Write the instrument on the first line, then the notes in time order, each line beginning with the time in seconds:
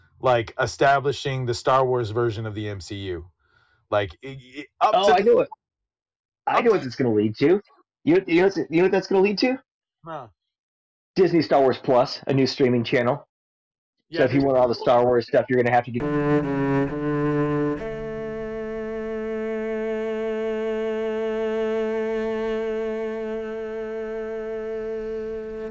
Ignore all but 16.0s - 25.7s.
cello
16.00 D3
16.43 C#3
16.89 D3
17.78 A3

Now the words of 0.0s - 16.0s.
like establishing the Star Wars version of the MCU. Like it, it- up oh to i know what i know what it's going to lead to you, you know you know what that's going to lead to Huh. disney star wars plus a new streaming channel so if you want all the star wars stuff you're going to have to get